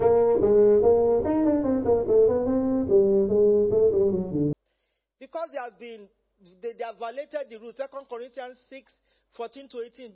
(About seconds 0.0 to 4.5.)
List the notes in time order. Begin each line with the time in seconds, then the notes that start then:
0.00 A#3
0.41 G#3
0.82 A#3
1.24 D#4
1.45 D4
1.63 C4
1.84 A#3
2.07 A3
2.28 B3
2.45 C4
2.89 G3
3.28 G#3
3.70 A3
3.91 G3
4.11 F#3
4.31 D3